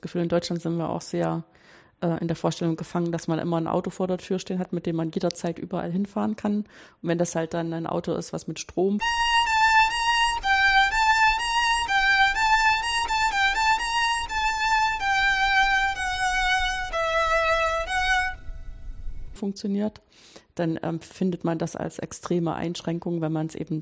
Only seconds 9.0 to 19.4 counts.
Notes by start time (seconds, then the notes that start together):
9.00 A#5
9.46 A5
9.90 A#5
10.42 G5
10.90 A5
11.38 A#5
11.87 G5
12.34 A5
12.82 A#5
13.08 A5
13.31 G5
13.54 A5
13.78 A#5
14.29 A5
14.99 G5
15.95 F#5
16.92 E5
17.86 F#5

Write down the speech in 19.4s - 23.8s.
funktioniert, dann ähm, findet man das als extreme Einschränkung, wenn man es eben